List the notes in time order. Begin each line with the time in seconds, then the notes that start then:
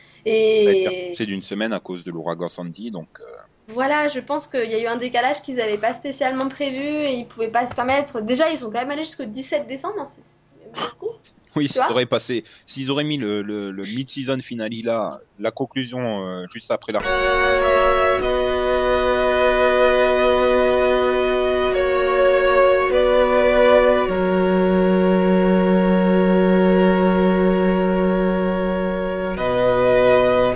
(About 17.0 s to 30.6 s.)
17.00 A#3 F#4 C#5 F#5
17.62 E5
18.20 B3 B4 D#5
21.71 A#3 C#5
22.90 B3 B4 D5
24.07 F#3 A#4 C#5
29.36 B2 B4 D#5